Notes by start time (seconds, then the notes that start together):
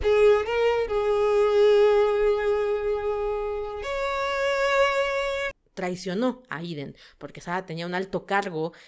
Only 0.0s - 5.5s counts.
0.03 G#4
0.45 A#4
0.87 G#4
3.83 C#5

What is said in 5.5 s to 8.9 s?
traicionó a Eden, porque Sara tenía un alto cargo